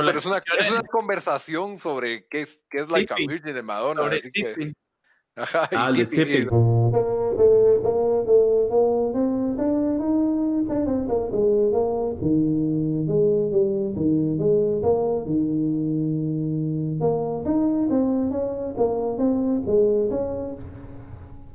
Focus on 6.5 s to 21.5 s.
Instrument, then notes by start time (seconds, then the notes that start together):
tuba
6.50 A#2
6.92 A#3
7.37 A3
7.83 A#3
8.26 A3
8.70 A#3
9.13 C4
9.58 D4
9.99 D#4
10.69 D4
10.86 C4
11.08 A#3
11.32 G#3
11.72 A#3
12.21 D#3
13.07 G#3
13.51 G3
13.96 D#3
14.38 G#3
14.82 A#3
15.25 D#3
17.00 A#3
17.45 D#4
17.89 C4
18.30 C#4
18.77 A#3
19.18 C4
19.66 G#3
20.10 C#4